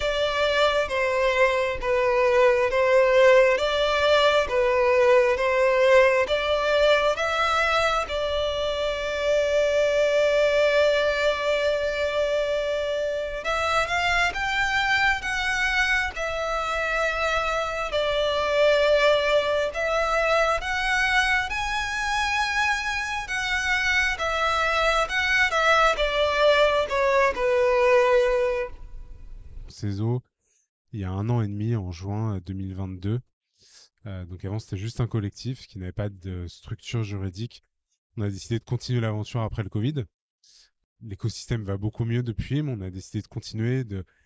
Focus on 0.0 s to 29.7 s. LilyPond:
\new Staff \with { instrumentName = "violin" } { \time 4/4 \tempo 4 = 67 d''4 c''4 b'4 c''4 | d''4 b'4 c''4 d''4 | e''4 d''2.~ | d''2. e''8 f''8 |
g''4 fis''4 e''2 | d''2 e''4 fis''4 | gis''2 fis''4 e''4 | fis''8 e''8 d''4 cis''8 b'4. | }